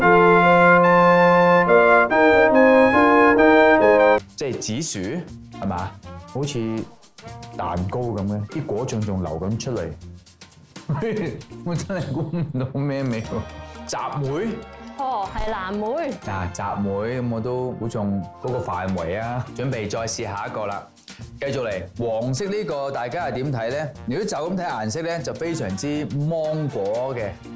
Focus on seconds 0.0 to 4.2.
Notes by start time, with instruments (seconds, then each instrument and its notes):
0.00 tuba F3, trombone F4, horn A4, trumpet F5
0.42 horn C5
0.83 trumpet A5
1.66 tuba A#3, horn D5, trumpet F5
2.09 trombone D#4, tuba D#4, horn A#4, trumpet G5
2.32 tuba C#4
2.50 tuba C4, horn C5, trumpet G#5
2.92 tuba D4, trombone F4, horn A#4
3.35 tuba D#4, trombone D#4, trumpet G5
3.78 tuba G#3, horn C5, trumpet G#5
3.98 trumpet G5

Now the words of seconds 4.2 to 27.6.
即系紫薯系嘛？好似蛋糕咁嘅，啲果酱仲流咁出嚟。我真系估唔到咩味道，杂莓。哦，系蓝莓嗱，杂莓咁我都好中嗰个范围啊，准备再试下一个啦。继续嚟黄色呢个，大家系点睇咧？如果就咁睇颜色咧，就非常之芒果嘅，